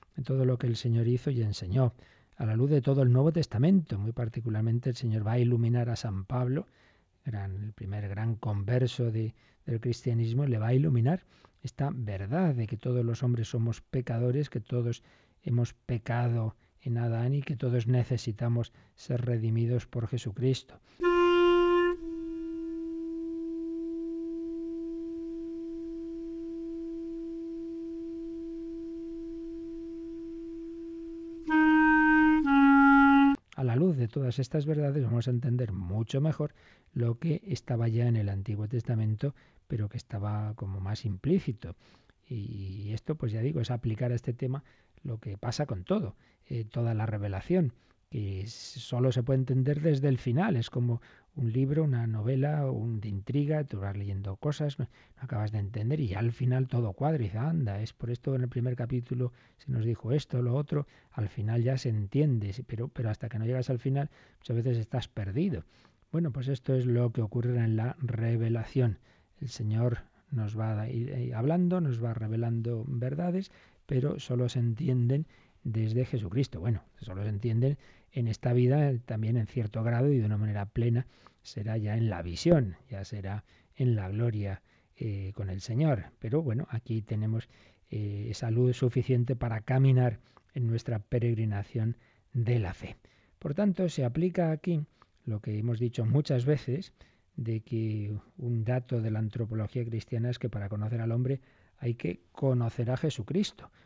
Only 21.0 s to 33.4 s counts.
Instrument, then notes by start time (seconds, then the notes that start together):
clarinet
21.00 F4
21.94 E4
31.47 D#4
32.42 C#4